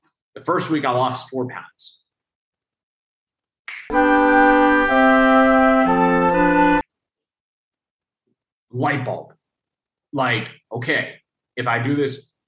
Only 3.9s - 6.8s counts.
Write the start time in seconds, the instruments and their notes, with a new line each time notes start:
3.90 bassoon B3, clarinet D4, oboe G4, flute G5
4.88 bassoon C4, clarinet C4, flute E5
5.85 bassoon F3, oboe A4, flute A5
6.32 clarinet D4, oboe B4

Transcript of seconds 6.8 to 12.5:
Light bulb. Like, okay, if I do this